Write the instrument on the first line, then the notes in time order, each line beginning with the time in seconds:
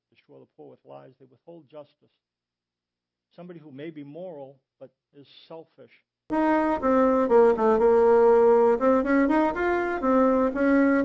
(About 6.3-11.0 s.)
bassoon
6.30 D#4
6.81 C4
7.28 A#3
7.56 A3
7.78 A#3
8.79 C4
9.03 C#4
9.28 D#4
9.54 F4
10.01 C4
10.54 C#4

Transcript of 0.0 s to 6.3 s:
destroy the poor with lies. They withhold justice. Somebody who may be moral but is selfish.